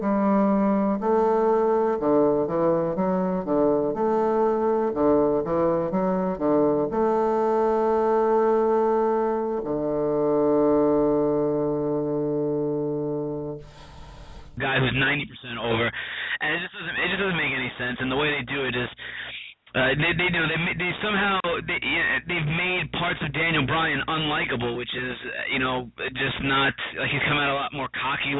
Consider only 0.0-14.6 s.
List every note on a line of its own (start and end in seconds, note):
0.00 0.98 G3
1.00 1.98 A3
1.99 2.47 D3
2.47 2.95 E3
2.95 3.44 F#3
3.44 3.93 D3
3.93 4.92 A3
4.94 5.43 D3
5.44 5.91 E3
5.91 6.38 F#3
6.38 6.87 D3
6.90 9.61 A3
9.63 13.57 D3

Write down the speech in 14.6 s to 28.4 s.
guy who's 90% over. And it just doesn't it just doesn't make any sense. And the way they do it is uh, they they do they they somehow they they've made parts of Daniel Bryan unlikable, which is uh, you know just not like he's come out a lot more cocky